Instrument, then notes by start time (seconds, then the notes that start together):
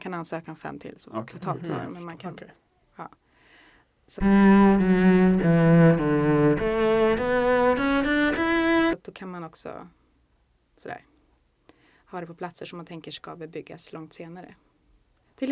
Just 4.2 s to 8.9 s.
cello
4.21 G3
4.79 F#3
5.42 E3
5.98 D3
6.59 A3
7.17 B3
7.77 C#4
8.04 D4
8.36 E4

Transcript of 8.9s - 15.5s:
att då kan man också sådär, ha det på platser som man tänker ska bebyggas långt senare. Till